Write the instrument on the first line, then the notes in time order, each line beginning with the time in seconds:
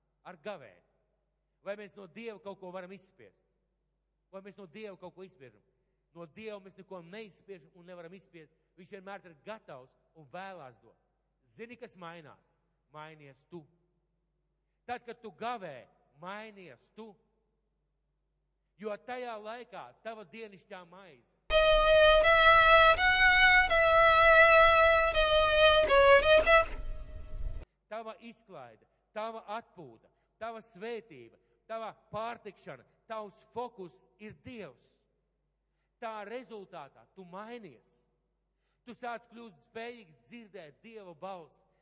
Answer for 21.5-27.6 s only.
violin
21.50 D#5
22.23 E5
22.97 F#5
23.69 E5
25.13 D#5
25.88 C#5
26.22 D#5
26.46 E5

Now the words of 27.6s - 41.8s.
tava izklaide, tava atpūta, tava svētība, tava pārtikšana, tavs fokus ir Dievs. Tā rezultātā tu mainies. Tu sāc kļūt spējīgs dzirdēt Dieva balsi,